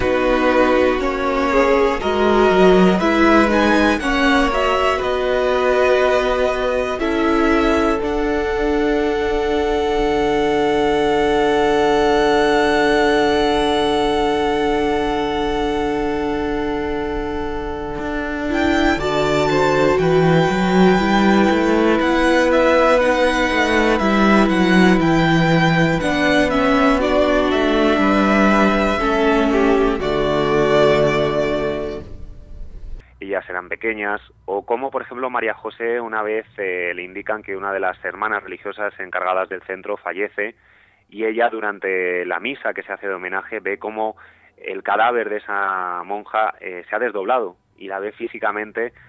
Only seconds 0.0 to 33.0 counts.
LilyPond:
<<
  \new Staff \with { instrumentName = "violin" } { \time 4/4 \tempo 4 = 60 b'4 cis''4 dis''4 e''8 gis''8 | fis''8 e''8 dis''2 e''4 | fis''1~ | fis''1~ |
fis''2~ fis''8 g''8 a''4 | g''2 fis''8 e''8 fis''4 | e''8 fis''8 g''4 fis''8 e''8 d''8 e''8~ | e''2 d''2 | }
  \new Staff \with { instrumentName = "violin" } { \time 4/4 fis'4. gis'8 ais'4 b'4 | cis''4 b'2 a'4~ | a'1~ | a'1~ |
a'2. d''8 c''8 | b'1~ | b'2. fis'4 | b'4 a'8 g'8 fis'2 | }
  \new Staff \with { instrumentName = "viola" } { \time 4/4 dis'4 cis'4 fis'4 e'8 dis'8 | cis'8 fis'2~ fis'8 e'4 | d'1~ | d'1~ |
d'2~ d'8 e'8 fis'4~ | fis'4 e'2 dis'4 | e'2 d'8 cis'8 d'4~ | d'4 cis'4 a2 | }
  \new Staff \with { instrumentName = "cello" } { \time 4/4 b4 ais4 gis8 fis8 gis4 | ais4 b2 cis'4 | d'2 d2~ | d1~ |
d2 d'4 d4 | e8 fis8 g8 a8 b4. a8 | g8 fis8 e4 b4. a8 | g4 a4 d2 | }
>>